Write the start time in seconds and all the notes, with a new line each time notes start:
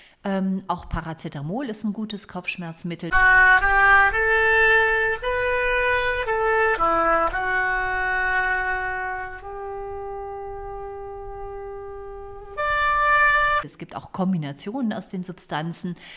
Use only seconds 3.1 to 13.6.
3.10 F#4
3.60 G4
4.12 A4
5.22 B4
6.26 A4
6.77 E4
7.32 F#4
9.42 G4
12.56 D5